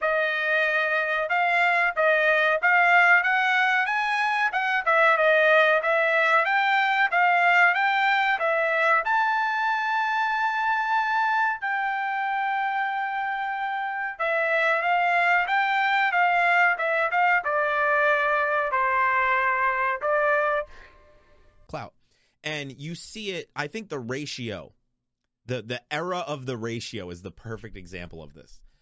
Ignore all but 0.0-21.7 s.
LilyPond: \new Staff \with { instrumentName = "trumpet" } { \time 4/4 \tempo 4 = 93 dis''2 f''4 dis''4 | f''4 fis''4 gis''4 fis''8 e''8 | dis''4 e''4 g''4 f''4 | g''4 e''4 a''2~ |
a''2 g''2~ | g''2 e''4 f''4 | g''4 f''4 e''8 f''8 d''4~ | d''4 c''2 d''4 | }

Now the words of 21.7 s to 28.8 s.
clout." And you see it, I think the ratio the the era of the ratio is the perfect example of this.